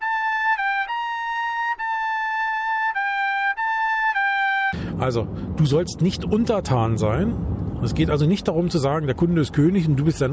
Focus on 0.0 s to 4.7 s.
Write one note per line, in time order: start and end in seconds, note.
0.00 0.57 A5
0.57 0.87 G5
0.87 1.77 A#5
1.78 2.94 A5
2.94 3.53 G5
3.56 4.14 A5
4.14 4.73 G5